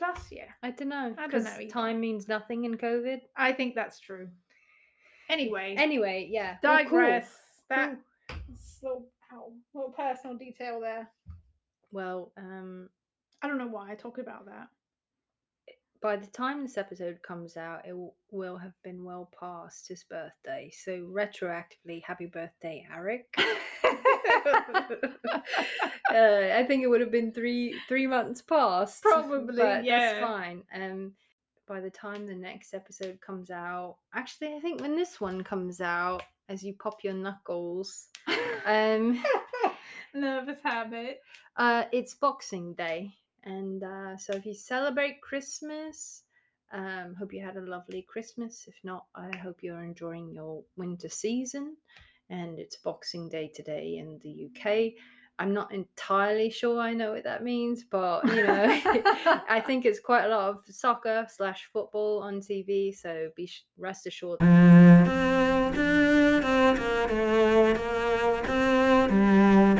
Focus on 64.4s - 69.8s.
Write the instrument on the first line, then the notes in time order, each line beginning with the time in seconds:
cello
64.40 F3
65.05 C4
65.75 D4
66.42 C4
66.77 A#3
67.08 A3
67.75 A#3
68.47 C4
69.09 G3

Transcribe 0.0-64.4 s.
last year? I don't know. I don't know either. Time means nothing in COVID. I think that's true. Anyway, Anyway, yeah. well, cool. That little, ow, little personal detail there. Well, um, I don't know why I talk about that. by the time this episode comes out, it w- will have been well past his birthday. So retroactively, happy birthday, Eric. uh, I think it would have been three three months past. Probably, but yeah. That's fine. Um, by the time the next episode comes out, actually, I think when this one comes out, as you pop your knuckles, um, Nervous habit. uh, it's Boxing Day, and uh, so if you celebrate Christmas, um, hope you had a lovely Christmas. If not, I hope you're enjoying your winter season. And it's Boxing Day today in the UK. I'm not entirely sure I know what that means, but you know, I think it's quite a lot of soccer slash football on TV. So be sh- rest assured